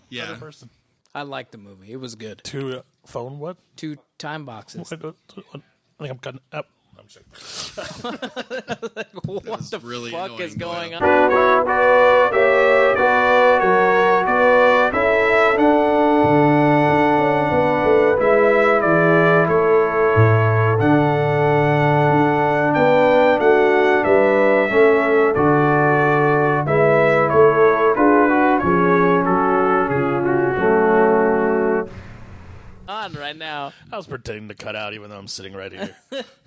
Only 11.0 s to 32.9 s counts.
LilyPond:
<<
  \new Staff \with { instrumentName = "trumpet" } { \time 4/4 \tempo 4 = 92 b'8 cis''8 d''4 e''4 d''4 | cis''4 d''4 e''4 fis''4~ | fis''2. e''4 | d''4 cis''2 fis''4~ |
fis''2 g''4 fis''4 | e''2 d''2 | e''4 cis''4 b'4 cis''4 | a'4 gis'8 fis'2~ fis'8 | }
  \new Staff \with { instrumentName = "horn" } { \time 4/4 fis'4 b'4 cis''4 b'4 | ais'4 b'4 a'2~ | a'2 b'2 | gis'4 a'2.~ |
a'2 b'4 fis'4 | b'4 a'2. | b'4 a'4 gis'8 fis'8 gis'4 | fis'4 f'4 cis'2 | }
  \new Staff \with { instrumentName = "trombone" } { \time 4/4 d'8 e'8 fis'4 g'4 fis'4~ | fis'2 e'4 d'4~ | d'2. e'4~ | e'2. d'4~ |
d'1~ | d'4 cis'4 fis'2 | e'2 f'8 fis'8 cis'4~ | cis'2 a2 | }
  \new Staff \with { instrumentName = "tuba" } { \time 4/4 b2 ais4 b4 | fis4 b4 cis'4 d'4 | d4 d'8 cis'8 b8 a8 gis4 | e4 a4 a,4 d4~ |
d4 d'4 b4 a4 | g4 a4 d2 | gis4 a4 d'4 f4 | fis4 cis4 fis2 | }
>>